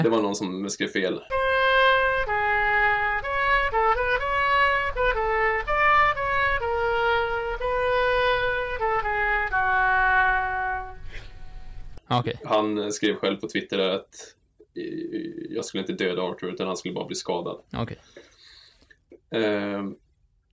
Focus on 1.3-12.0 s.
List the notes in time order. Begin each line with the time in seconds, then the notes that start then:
1.30 C5
2.27 G#4
3.22 C#5
3.72 A4
3.95 B4
4.19 C#5
4.95 B4
5.14 A4
5.66 D5
6.15 C#5
6.60 A#4
7.60 B4
8.79 A4
9.03 G#4
9.51 F#4